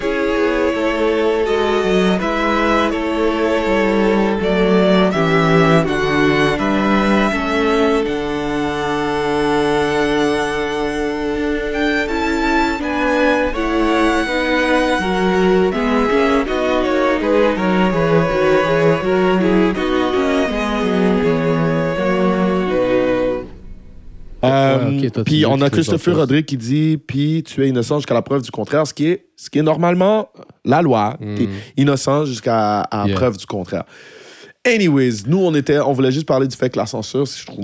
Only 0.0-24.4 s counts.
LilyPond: <<
  \new Staff \with { instrumentName = "violin" } { \time 4/4 \tempo 4 = 82 cis''2 dis''4 e''4 | cis''2 d''4 e''4 | fis''4 e''2 fis''4~ | fis''1 |
g''8 a''4 gis''4 fis''4.~ | fis''4. e''4 dis''8 cis''8 b'8 | cis''2. dis''4~ | dis''4 cis''2 b'4 | }
  \new Staff \with { instrumentName = "violin" } { \time 4/4 gis'4 a'2 b'4 | a'2. g'4 | fis'4 b'4 a'2~ | a'1~ |
a'4. b'4 cis''4 b'8~ | b'8 ais'4 gis'4 fis'4 gis'8 | ais'8 b'4. ais'8 gis'8 fis'4 | gis'2 fis'2 | }
  \new Staff \with { instrumentName = "viola" } { \time 4/4 e'2 fis'4 e'4~ | e'2 a4 cis'4 | d'2 cis'4 d'4~ | d'1~ |
d'8 e'4 d'4 e'4 dis'8~ | dis'8 fis'4 b8 cis'8 dis'4.~ | dis'8 gis'8 fis'8 gis'8 fis'8 e'8 dis'8 cis'8 | b2 ais4 dis'4 | }
  \new Staff \with { instrumentName = "cello" } { \time 4/4 cis'8 b8 a4 gis8 fis8 gis4 | a4 g4 fis4 e4 | d4 g4 a4 d4~ | d2.~ d8 d'8~ |
d'8 cis'4 b4 a4 b8~ | b8 fis4 gis8 ais8 b8 ais8 gis8 | fis8 e8 dis8 e8 fis4 b8 ais8 | gis8 fis8 e4 fis4 b,4 | }
>>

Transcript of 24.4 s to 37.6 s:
Euh, ouais, ok, toi, tu puis veux on a Christopher Rodrigue qui dit puis tu es innocent jusqu'à la preuve du contraire, ce qui est ce qui est normalement la loi. T'es innocent jusqu'à à. Yeah. preuve du contraire. Anyways, nous on était on voulait juste parler du fait que la censure, je trouve,